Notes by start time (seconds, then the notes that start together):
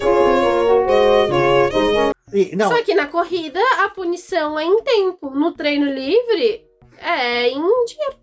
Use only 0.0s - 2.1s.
0.00 C#4 F4 G#4 C#5
0.24 C4
0.42 A#3 A#4
0.65 F#4
0.85 G#3 C5 D#5
1.27 C#3 F4 G#4 C#5
1.70 G#3 D#4 C5 D#5
1.92 C#4 A#4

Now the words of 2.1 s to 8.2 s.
E, não, Só que na corrida, a punição é em tempo. No treino livre, é em dinheiro.